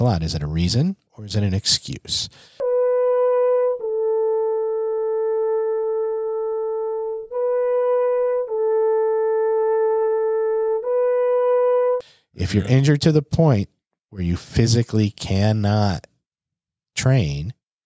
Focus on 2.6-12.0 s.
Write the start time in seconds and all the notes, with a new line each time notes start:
2.60 B4
3.79 A4
7.30 B4
8.48 A4
10.82 B4